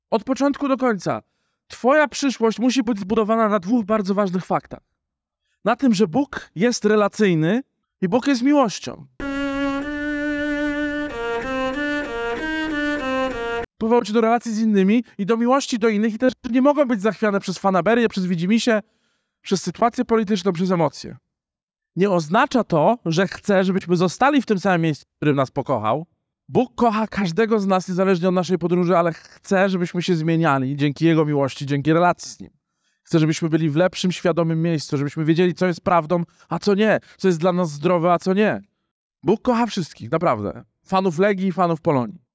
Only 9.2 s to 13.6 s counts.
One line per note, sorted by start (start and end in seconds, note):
9.20 9.82 C#4
9.82 11.10 D4
11.10 11.42 A#3
11.43 11.74 C4
11.74 12.05 D4
12.05 12.37 A#3
12.39 12.70 D#4
12.70 12.99 D4
12.99 13.31 C4
13.31 13.63 A#3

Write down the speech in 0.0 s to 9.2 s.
Od początku do końca. Twoja przyszłość musi być zbudowana na dwóch bardzo ważnych faktach. Na tym, że Bóg jest relacyjny i Bóg jest miłością.